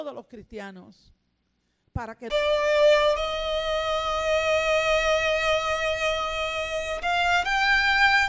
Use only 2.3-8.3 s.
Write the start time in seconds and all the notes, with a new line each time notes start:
2.30 D5
3.15 D#5
7.02 F5
7.44 G5